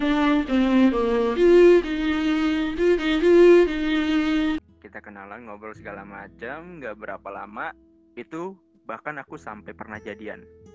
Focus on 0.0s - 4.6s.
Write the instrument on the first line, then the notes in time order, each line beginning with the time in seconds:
viola
0.00 D4
0.48 C4
0.92 A#3
1.36 F4
1.83 D#4
2.78 F4
2.98 D#4
3.21 F4
3.66 D#4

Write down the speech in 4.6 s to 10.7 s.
kita kenalan ngobrol segala macam nggak berapa lama itu bahkan aku sampai pernah jadian